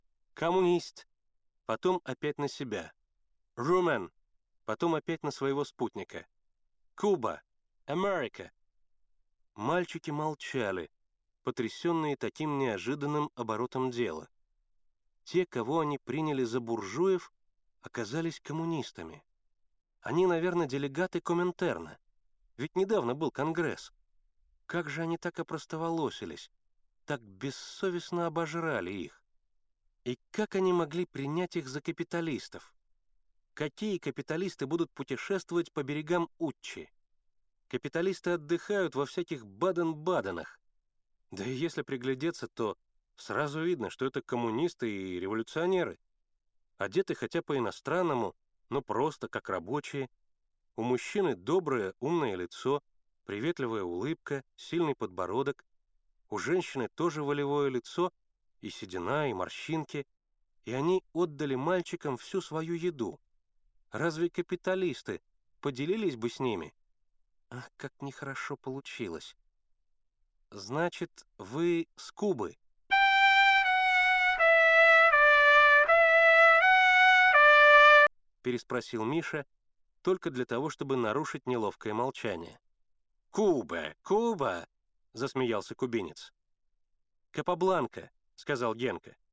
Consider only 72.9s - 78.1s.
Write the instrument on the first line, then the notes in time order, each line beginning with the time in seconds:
trumpet
72.90 G5
73.64 F#5
74.38 E5
75.11 D5
75.87 E5
76.61 F#5
77.33 D5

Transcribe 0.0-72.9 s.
«Коммунист!» Потом опять на себя «Румен!» Потом опять на своего спутника «Куба!» Америка!» Мальчики молчали, потрясенные таким неожиданным оборотом дела. Те, кого они приняли за буржуев, оказались коммунистами. Они, наверное, делегаты Коминтерна. Ведь недавно был Конгресс. Как же они так опростоволосились, так бессовестно обожрали их? И как они могли принять их за капиталистов? Какие капиталисты будут путешествовать по берегам Утчи? Капиталисты отдыхают во всяких Баден-Баденах. Да и если приглядеться, то сразу видно, что это коммунисты и революционеры. Одеты хотя по-иностранному, но просто как рабочие. У мужчины доброе, умное лицо, приветливая улыбка, сильный подбородок. У женщины тоже волевое лицо, и седина, и морщинки. И они отдали мальчикам всю свою еду. Разве капиталисты поделились бы с ними? Ах, как нехорошо получилось. «Значит, вы с Кубы?»—